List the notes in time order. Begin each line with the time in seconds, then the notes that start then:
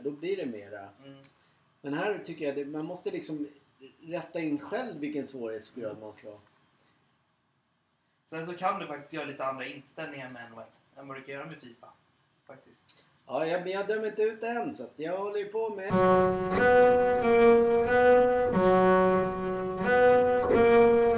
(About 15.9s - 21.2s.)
15.90 F#3
16.57 B3
17.22 A#3
17.87 B3
18.53 F#3
19.84 B3
20.54 A#3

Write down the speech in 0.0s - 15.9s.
Då blir det mera... Mm. Men här tycker jag det, man måste liksom rätta in själv vilken svårighetsgrad man ska ha. Sen så kan du faktiskt göra lite andra inställningar med NHL än vad du kan göra med Fifa. Faktiskt. Ja, jag, men jag dömer inte ut än, så att jag håller ju på med